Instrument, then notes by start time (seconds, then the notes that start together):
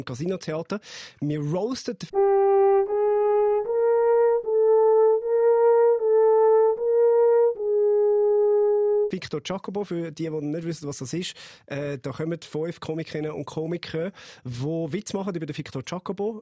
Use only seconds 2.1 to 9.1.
horn
2.13 G4
2.87 G#4
3.65 A#4
4.43 A4
5.21 A#4
5.99 A4
6.77 A#4
7.55 G#4